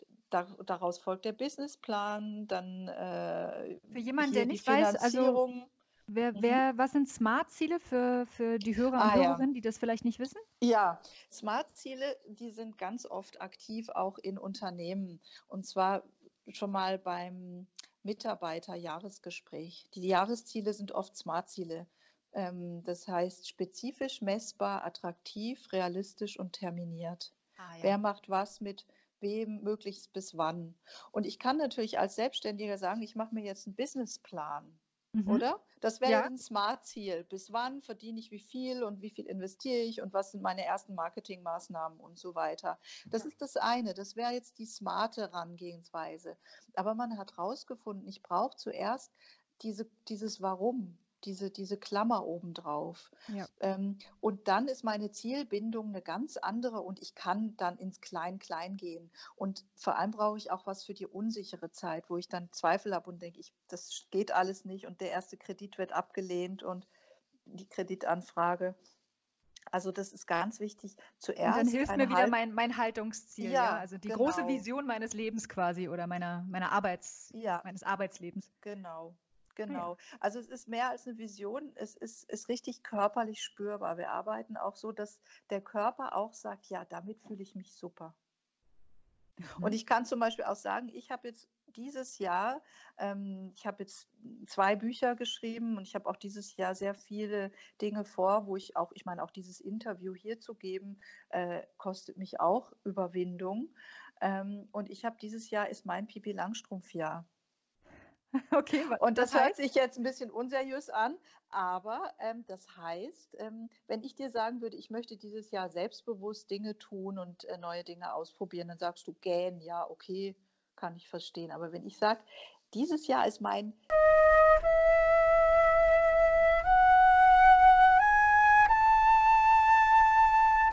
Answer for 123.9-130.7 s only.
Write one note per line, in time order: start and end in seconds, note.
123.90 124.58 D#5
124.62 126.63 E5
126.63 127.99 F#5
127.99 128.67 G#5
128.68 130.72 A5